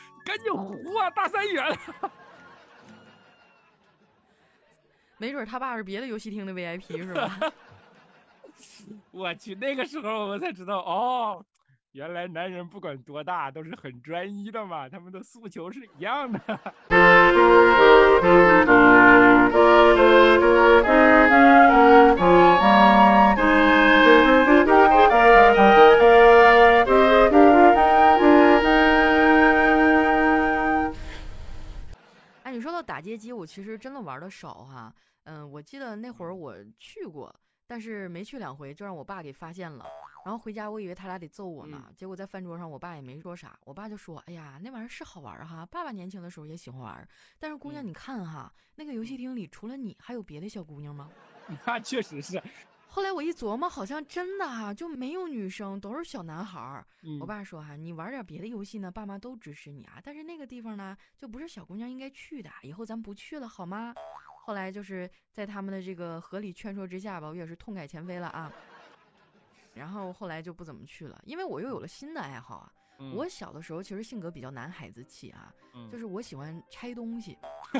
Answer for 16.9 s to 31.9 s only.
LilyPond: <<
  \new Staff \with { instrumentName = "flute" } { \time 4/4 \tempo 4 = 137 c''1 | ais'2 d''4 c''4 | cis''4 dis''4 f''4 fis''4 | gis''4 ais''4.~ ais''16 gis''4~ gis''16~ |
gis''4.~ gis''16 g''4 f''4 g''16~ | g''8 gis''16 f''2 dis''4 f''16~ | f''8. g''4 gis''4 g''4~ g''16~ | g''1 | }
  \new Staff \with { instrumentName = "oboe" } { \time 4/4 a'4 ais'2 a'4 | f'2 ais'4 c''4 | ais'4 gis'2 ais'4 | cis''2~ cis''8. c''4~ c''16~ |
c''4.~ c''16 ais'8 c''8 d''4 dis''16~ | dis''8. d''2 c''4 ais'16~ | ais'1~ | ais'1 | }
  \new Staff \with { instrumentName = "clarinet" } { \time 4/4 f'2 g'4 f'8 dis'8 | d'2 f'2~ | f'4 dis'4 cis'2 | f'4 ais4.~ ais16 dis'4~ dis'16~ |
dis'4~ dis'16 f'8 g'8 gis'8 ais'4~ ais'16~ | ais'2~ ais'8. g'8 gis'8 g'16~ | g'16 f'8 dis'4 f'4 dis'4~ dis'16~ | dis'1 | }
  \new Staff \with { instrumentName = "bassoon" } { \time 4/4 f4 ais4 dis4 f4 | ais,2 ais4 a4 | ais4 c'4 cis'4 ais4 | f4 g4.~ g16 gis4~ gis16~ |
gis16 ais8 c'8 d'8 dis'4 ais8 gis8 g16~ | g16 dis8 ais2 c'4 d'16~ | d'8. dis'4 d'4 dis'4~ dis'16~ | dis'1 | }
>>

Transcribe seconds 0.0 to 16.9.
：“赶紧糊啊，大三元！”没准他爸是别的游戏厅的 VIP 是吧？我去，那个时候我们才知道哦，原来男人不管多大都是很专一的嘛，他们的诉求是一样的。